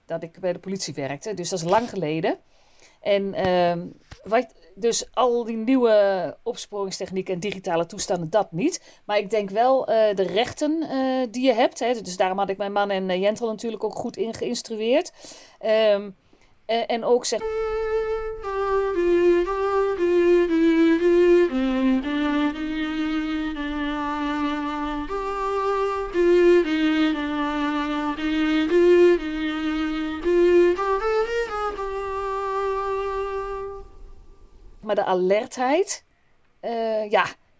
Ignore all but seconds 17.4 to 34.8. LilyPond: \new Staff \with { instrumentName = "viola" } { \time 4/4 \tempo 4 = 117 a'2 g'4 f'4 | g'4 f'4 e'4 f'4 | c'4 d'4 dis'2 | d'2. g'4~ |
g'4 f'4 dis'4 d'4~ | d'4 dis'4 f'4 dis'4~ | dis'4 f'4 g'8 a'8 ais'8 gis'8 | g'1 | }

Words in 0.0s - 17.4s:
dat ik bij de politie werkte. Dus dat is lang geleden. En ehm, wat, dus al die nieuwe opsporingstechnieken en digitale toestanden, dat niet. Maar ik denk wel eh, de rechten eh, die je hebt. Hè, dus daarom had ik mijn man en Jentel natuurlijk ook goed in geïnstrueerd. Ehm, eh, en ook zeg